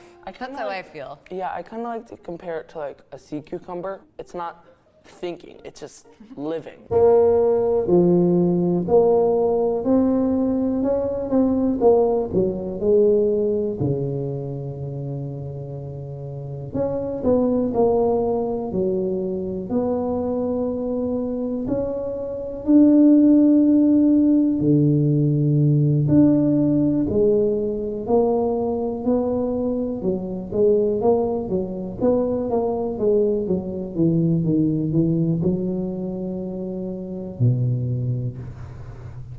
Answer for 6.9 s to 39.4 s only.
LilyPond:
\new Staff \with { instrumentName = "tuba" } { \time 4/4 \tempo 4 = 61 ais4 f4 ais4 c'4 | cis'8 c'8 ais8 fis8 gis4 cis4~ | cis2 cis'8 b8 ais4 | fis4 b2 cis'4 |
d'2 d4. d'8~ | d'8 gis4 ais4 b4 fis8 | gis8 ais8 fis8 b8 ais8 gis8 fis8 e8 | dis8 e8 fis2 b,4 | }